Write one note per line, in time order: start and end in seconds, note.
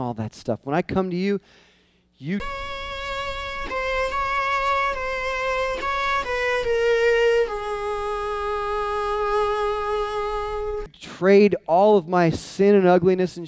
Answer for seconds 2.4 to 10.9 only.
2.40 3.67 C#5
3.69 4.10 C5
4.10 4.94 C#5
4.94 5.78 C5
5.81 6.23 C#5
6.24 6.64 B4
6.64 7.47 A#4
7.47 10.85 G#4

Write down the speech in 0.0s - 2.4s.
all that stuff. When I come to you, you